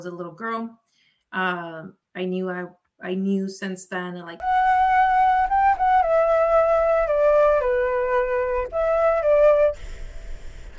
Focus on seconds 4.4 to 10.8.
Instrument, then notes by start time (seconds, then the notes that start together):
flute
4.40 F#5
5.49 G5
5.77 F#5
6.02 E5
7.07 D5
7.60 B4
8.71 E5
9.22 D5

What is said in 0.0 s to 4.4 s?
a little girl. Uh, I knew I I knew since then, like